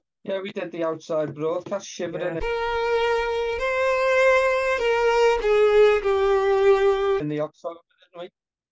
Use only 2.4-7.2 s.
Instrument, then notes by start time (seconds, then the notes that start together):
violin
2.41 A#4
3.58 C5
4.78 A#4
5.42 G#4
6.02 G4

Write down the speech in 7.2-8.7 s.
in the October, didn't we?